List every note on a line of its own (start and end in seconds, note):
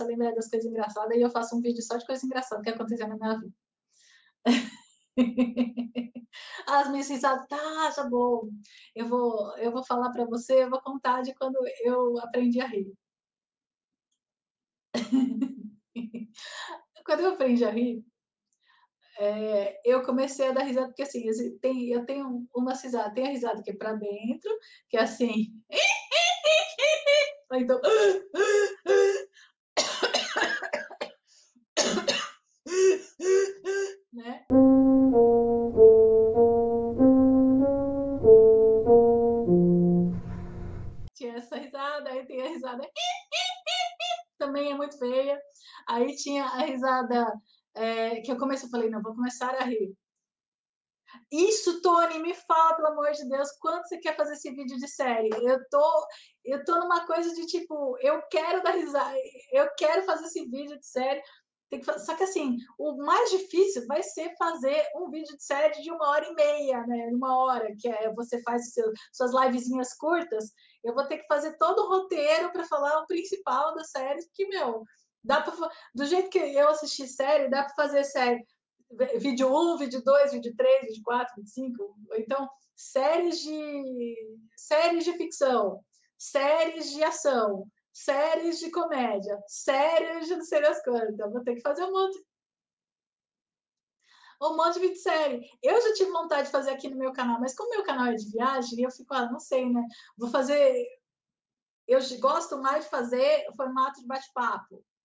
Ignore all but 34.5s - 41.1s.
34.50 35.12 C4
35.12 35.73 A#3
35.75 36.34 A3
36.34 36.96 A#3
36.98 37.59 C4
37.59 38.21 C#4
38.23 38.85 A3
38.85 39.46 A#3
39.46 40.08 F3